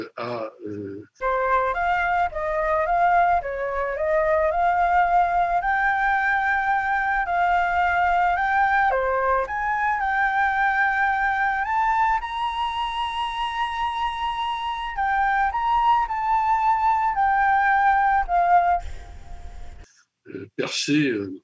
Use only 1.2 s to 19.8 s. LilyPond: \new Staff \with { instrumentName = "flute" } { \time 4/4 \tempo 4 = 109 c''4 f''4 dis''4 f''4 | cis''4 dis''4 f''2 | g''2. f''4~ | f''4 g''4 c''4 gis''4 |
g''2. a''4 | ais''1~ | ais''4 g''4 ais''4 a''4~ | a''4 g''2 f''4 | }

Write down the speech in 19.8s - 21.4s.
percer